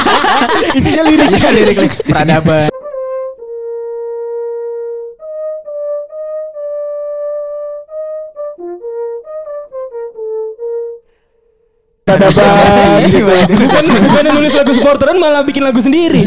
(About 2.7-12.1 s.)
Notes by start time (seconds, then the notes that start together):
2.70 C5
2.81 D5
2.91 C5
3.38 A#4
5.19 D#5
5.64 D5
6.09 D#5
6.53 D5
7.88 D#5
8.35 D5
8.58 F4
8.80 A#4
9.24 D#5
9.45 D5
9.71 C5
9.91 A#4
10.14 A4
10.58 A#4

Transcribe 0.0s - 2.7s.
Isinya lirik. Iya lirik lirik peradaban.